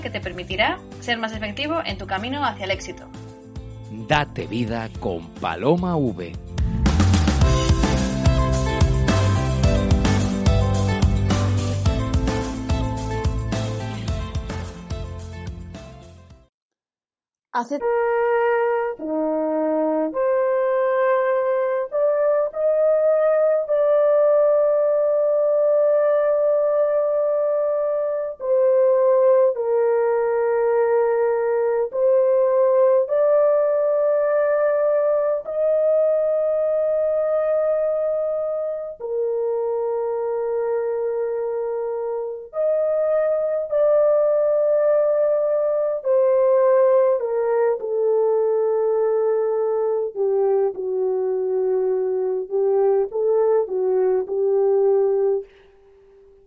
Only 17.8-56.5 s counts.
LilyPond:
\new Staff \with { instrumentName = "horn" } { \time 4/4 \tempo 4 = 51 ais'4 dis'4 c''4. d''8 | dis''4 d''2.~ | d''4 c''4 ais'2 | c''4 d''2 dis''4~ |
dis''2 ais'2~ | ais'4 dis''4 d''2 | c''4 ais'8 a'2 g'8 | fis'4. g'8 a'8 fis'8 g'4 | }